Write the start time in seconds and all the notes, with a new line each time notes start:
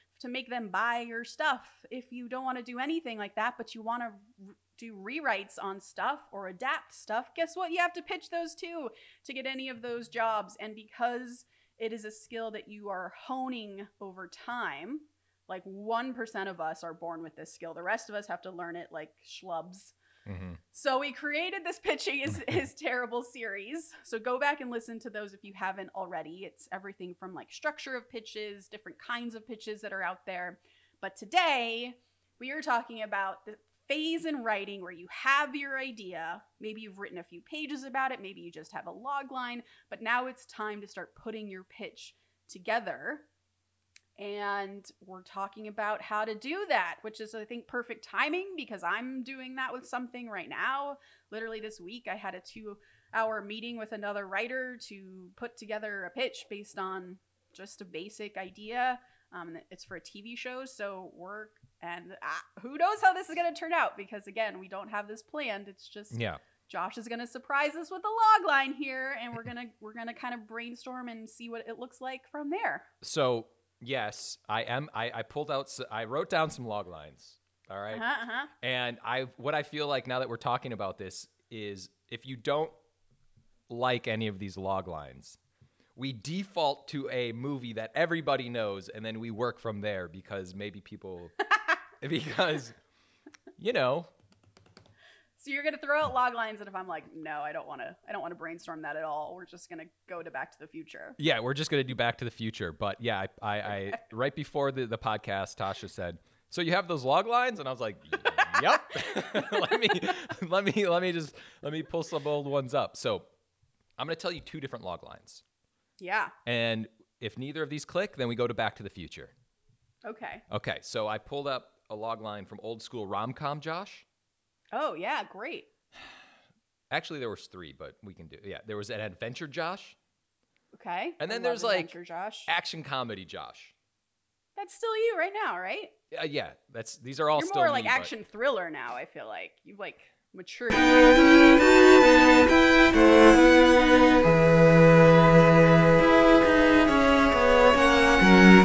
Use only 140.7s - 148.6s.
140.70 B3 D#4 B4 G5
141.14 C#4 E4
141.58 D#4 F#4 A5
142.01 B3 D#4
142.48 E4 G5
142.93 A3 C5 F#5
143.34 B3 B4
143.77 D#4
144.22 E3 G#4 E5
145.99 E4
146.44 D#4
146.87 C#4 C#5
147.32 B3
147.73 A#3 C#4 F#5
148.21 F#3 A#4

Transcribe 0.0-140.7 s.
to make them buy your stuff. If you don't want to do anything like that, but you want to do rewrites on stuff or adapt stuff, guess what? You have to pitch those too to get any of those jobs. And because it is a skill that you are honing over time, like 1% of us are born with this skill. The rest of us have to learn it like schlubs. hmm So we created this pitching is is terrible series. So go back and listen to those if you haven't already. It's everything from like structure of pitches, different kinds of pitches that are out there. But today we are talking about the phase in writing where you have your idea. Maybe you've written a few pages about it, maybe you just have a log line, but now it's time to start putting your pitch together and we're talking about how to do that, which is, I think, perfect timing because I'm doing that with something right now. Literally this week, I had a two hour meeting with another writer to put together a pitch based on just a basic idea. Um, it's for a TV show, so work and ah, who knows how this is going to turn out because, again, we don't have this planned. It's just Yeah. Josh is going to surprise us with a log line here, and we're gonna we're gonna kind of brainstorm and see what it looks like from there. So yes, I am. I, I pulled out. I wrote down some log lines. All right. Uh-huh, uh-huh. And I what I feel like now that we're talking about this is if you don't like any of these log lines, we default to a movie that everybody knows and then we work from there because maybe people because you know, So you're gonna throw out log lines, and if I'm like, no, I don't want to, I don't want to brainstorm that at all. We're just gonna go to Back to the Future. yeah, we're just gonna do Back to the Future. But yeah, I, I, I right before the, the podcast, Tasha said, "So you have those log lines?" And I was like, "Yep." let me let me let me just let me pull some old ones up. So I'm gonna tell you two different log lines. Yeah. And if neither of these click, then we go to Back to the Future. Okay. Okay, so I pulled up a log line from old school rom com, Josh. Oh yeah, great. Actually, there was three, but we can do. Yeah, there was an adventure, Josh, Okay. And then there's, like, Josh. action comedy, Josh. That's still you right now, right? Uh, yeah, that's these are all You're still more like me, but- action thriller now. I feel like you like mature.